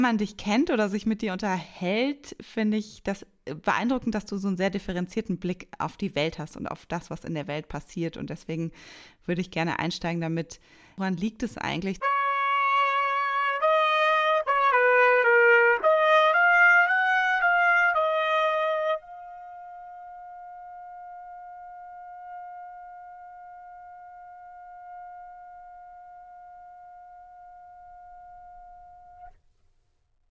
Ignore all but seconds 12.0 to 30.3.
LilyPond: \new Staff \with { instrumentName = "trumpet" } { \time 4/4 \tempo 4 = 111 cis''2. dis''4~ | dis''8 cis''8 b'4 ais'4 dis''4 | f''4 fis''4 f''4 dis''4~ | dis''4 f''2.~ |
f''1~ | f''1~ | f''1~ | f''1 | }